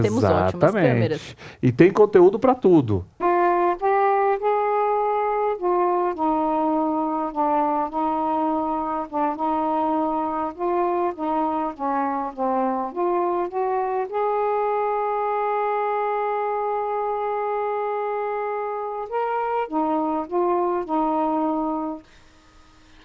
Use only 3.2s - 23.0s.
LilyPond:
\new Staff \with { instrumentName = "saxophone" } { \time 4/4 \tempo 4 = 102 f'4 g'4 gis'2 | f'4 dis'2 d'4 | dis'2 d'8 dis'4.~ | dis'8 f'4 dis'4 cis'4 c'8~ |
c'8 f'4 fis'4 gis'4.~ | gis'1~ | gis'2. ais'4 | dis'4 f'4 dis'2 | }